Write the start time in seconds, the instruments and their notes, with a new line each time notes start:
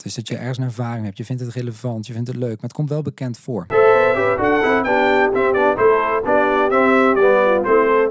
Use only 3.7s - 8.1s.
3.70 tuba A3, trombone A4, horn C5, trumpet E5
3.93 tuba B3
4.14 tuba C#4, trombone G4, horn B4
4.37 tuba D4, trombone F#4, horn A4, trumpet F#5
4.62 tuba C4, trombone E4
4.83 tuba B3, trombone D4, horn G4, trumpet G5
5.33 trombone C4, tuba C4, trumpet E5
5.53 tuba B3, trombone D4, trumpet D5
5.76 tuba A3, trombone E4, horn A4, trumpet C5
6.24 tuba B3, trombone D4, horn G4, trumpet D5
6.70 tuba C4, trombone C4, trumpet E5
7.15 tuba G3, trumpet D5
7.21 trombone B3
7.45 horn F4
7.64 tuba A3, trombone C4, horn E4, trumpet C5
7.87 horn A4